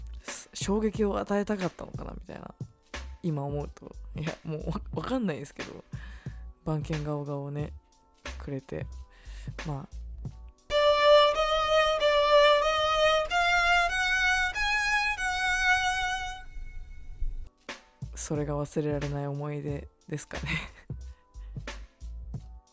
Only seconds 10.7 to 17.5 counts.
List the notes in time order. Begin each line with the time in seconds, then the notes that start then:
10.70 D5
11.34 D#5
12.00 D5
12.61 D#5
13.30 F5
13.89 F#5
14.54 G#5
15.17 F#5